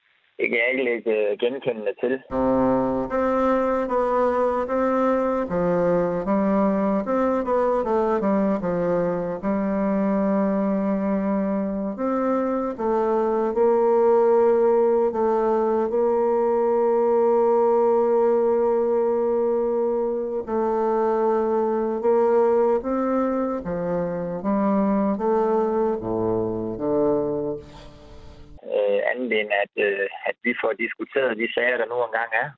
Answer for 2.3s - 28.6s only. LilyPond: \new Staff \with { instrumentName = "bassoon" } { \time 4/4 \tempo 4 = 76 c4 c'4 b4 c'4 | f4 g4 c'8 b8 a8 g8 | f4 g2.~ | g16 c'4 a4 ais4.~ ais16~ |
ais16 a4 ais2~ ais8.~ | ais2. a4~ | a4 ais4 c'4 f4 | g4 a4 a,4 d4 | }